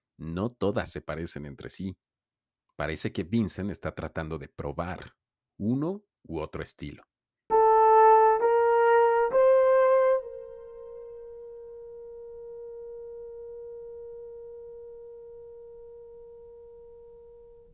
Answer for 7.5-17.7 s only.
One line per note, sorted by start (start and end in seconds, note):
7.50 8.40 A4
8.40 9.31 A#4
9.31 10.22 C5
10.22 17.72 A#4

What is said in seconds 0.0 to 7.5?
No todas se parecen entre sí. Parece que Vincent está tratando de probar uno u otro estilo.